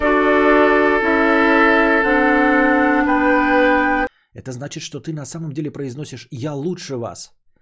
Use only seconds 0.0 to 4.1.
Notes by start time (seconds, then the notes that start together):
0.00 D4 F#4 A4 D5
1.01 C#4 E4 E5
2.03 C4 D4 F#5
3.05 B3 B4 G5